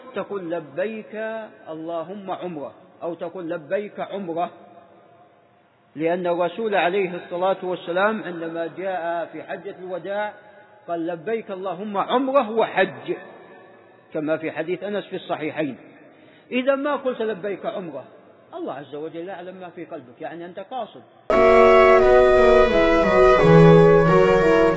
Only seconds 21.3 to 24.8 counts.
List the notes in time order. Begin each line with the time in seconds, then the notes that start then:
21.30 A#3 F#4 C#5 E5
21.98 B3 B4 D#5
22.36 A#3
22.69 G#3 E4 E5
23.03 F#3 F#4 D#5
23.36 E3 G#4 C#5
24.07 F#3 F#4 A#4
24.41 E4